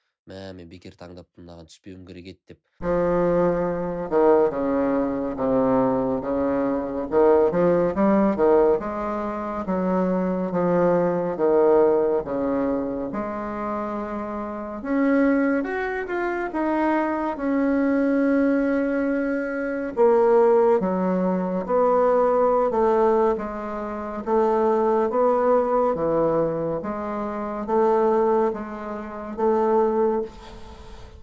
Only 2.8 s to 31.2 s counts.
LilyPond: \new Staff \with { instrumentName = "bassoon" } { \time 4/4 \tempo 4 = 70 f4. dis8 cis4 c4 | cis4 dis8 f8 g8 dis8 gis4 | fis4 f4 dis4 cis4 | gis2 cis'4 fis'8 f'8 |
dis'4 cis'2. | ais4 fis4 b4~ b16 a8. | gis4 a4 b4 e4 | gis4 a4 gis4 a4 | }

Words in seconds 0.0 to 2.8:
Мә мен бекер таңдаппын мынаған түспеуім керек еді деп.